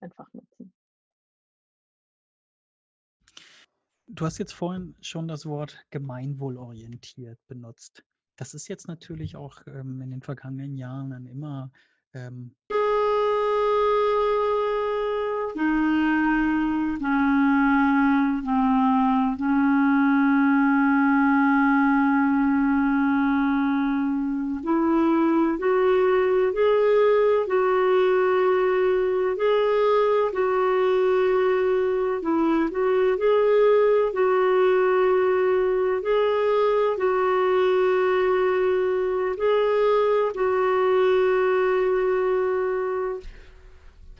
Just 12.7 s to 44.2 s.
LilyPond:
\new Staff \with { instrumentName = "clarinet" } { \time 4/4 \tempo 4 = 63 gis'2. dis'4~ | dis'8 cis'4. c'4 cis'4~ | cis'1~ | cis'8 e'4 fis'4 gis'4 fis'8~ |
fis'4. gis'4 fis'4.~ | fis'8 e'8 fis'8 gis'4 fis'4.~ | fis'8 gis'4 fis'2~ fis'8 | gis'4 fis'2. | }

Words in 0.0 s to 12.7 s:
einfach nutzen. Du hast jetzt vorhin schon das Wort gemeinwohlorientiert benutzt. Das ist jetzt natürlich auch ähm, in den vergangenen Jahren ein immer, ähm,